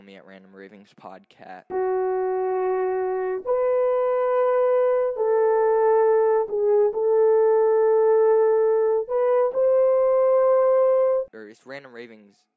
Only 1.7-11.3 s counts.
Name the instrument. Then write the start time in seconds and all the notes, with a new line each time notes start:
horn
1.70 F#4
3.45 B4
5.16 A4
6.48 G#4
6.93 A4
9.08 B4
9.53 C5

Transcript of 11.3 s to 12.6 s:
or it's Random Ravings